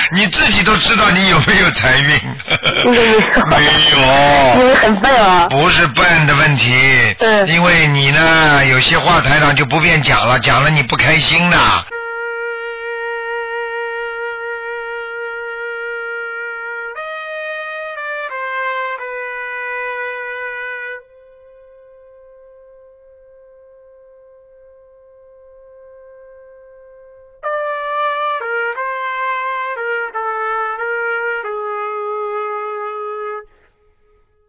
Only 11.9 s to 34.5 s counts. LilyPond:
\new Staff \with { instrumentName = "trumpet" } { \time 4/4 \tempo 4 = 89 ais'1~ | ais'2.~ ais'8 dis''8~ | dis''4 d''8 c''4 b'4.~ | b'4. c''2~ c''8~ |
c''1~ | c''2. d''4~ | d''8 ais'8 c''4. ais'8 a'4 | ais'4 gis'2. | }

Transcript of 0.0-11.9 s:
你自己都知道你有没有财运？没有。没有。因为很笨啊。不是笨的问题。嗯。因为你呢，有些话台长就不便讲了，讲了你不开心的。